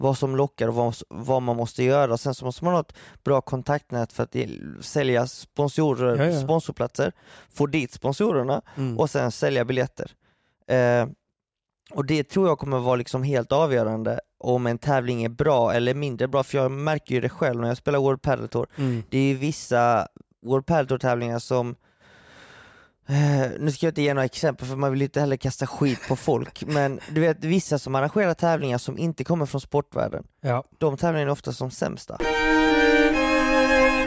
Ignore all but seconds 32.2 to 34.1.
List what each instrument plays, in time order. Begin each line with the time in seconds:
32.20 viola D#4, cello D#4, violin A#4 G5
32.69 cello D4
33.13 cello C4, violin C5 G#5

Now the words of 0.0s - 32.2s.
vad som lockar och vad, vad man måste göra. Sen så måste man ha ett bra kontaktnät för att sälja sponsorer, Ja, ja. sponsorplatser, få dit sponsorerna Mm. och sen sälja biljetter. Eh, och det tror jag kommer vara liksom helt avgörande om en tävling är bra eller mindre bra, för jag märker ju det själv när jag spelar World Padel Tour. Mm. Det är ju vissa World Padel Tour tävlingar som Eh, nu ska jag inte ge några exempel för man vill inte heller kasta skit på folk, men du vet vissa som arrangerar tävlingar som inte kommer från sportvärlden, Ja, de tävlingarna är ofta som sämsta.